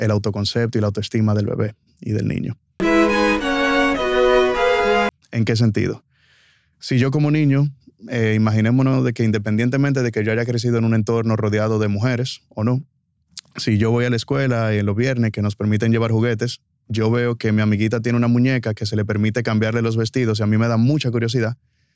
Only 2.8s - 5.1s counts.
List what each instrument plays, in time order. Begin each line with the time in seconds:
2.80 cello G#3, viola E4, violin B4 E5
3.08 viola D#4, violin G#5
3.37 cello A#3, viola C#4, violin C#5 F#5
3.94 cello B3, violin B4 D#5
4.00 viola F#4
4.54 cello A#3, viola G#4, violin F5
4.83 cello G#3